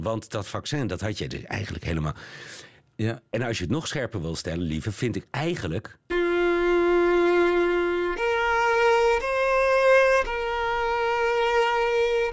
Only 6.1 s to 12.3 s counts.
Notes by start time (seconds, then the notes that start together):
6.10 F4
8.16 A#4
9.20 C5
10.25 A#4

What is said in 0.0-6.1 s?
Want dat vaccin, dat had je dus eigenlijk helemaal... Ja. En als je het nog scherper wil stellen, lieve, vind ik eigenlijk...